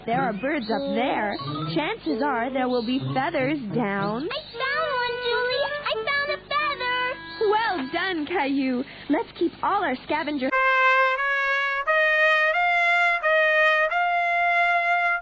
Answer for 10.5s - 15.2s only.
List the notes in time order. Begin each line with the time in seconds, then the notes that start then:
10.51 C5
11.16 C#5
11.86 D#5
12.53 F5
13.22 D#5
13.90 F5